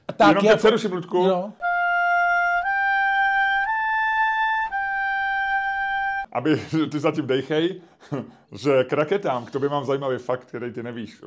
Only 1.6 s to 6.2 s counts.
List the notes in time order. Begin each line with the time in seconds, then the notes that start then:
1.60 F5
2.63 G5
3.65 A5
4.69 G5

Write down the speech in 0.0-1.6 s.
Tak Jenom tě jako- přeruším, Ludku, No.